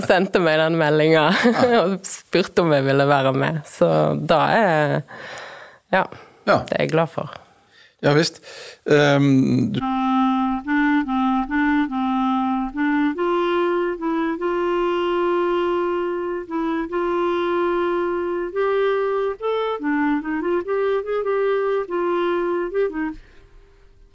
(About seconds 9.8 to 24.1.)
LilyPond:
\new Staff \with { instrumentName = "clarinet" } { \time 4/4 \tempo 4 = 144 c'2 d'4 c'4 | d'4 c'2 d'4 | f'2 e'4 f'4~ | f'1 |
e'4 f'2.~ | f'4 g'2 a'4 | d'4 dis'8 f'8 g'4 gis'8 g'8~ | g'4 f'2 g'8 dis'8 | }